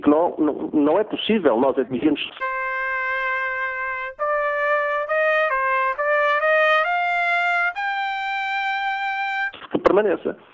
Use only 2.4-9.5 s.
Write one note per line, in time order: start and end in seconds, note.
2.40 4.15 C5
4.19 5.07 D5
5.07 5.50 D#5
5.50 5.94 C5
5.97 6.40 D5
6.40 6.84 D#5
6.84 7.73 F5
7.74 9.52 G5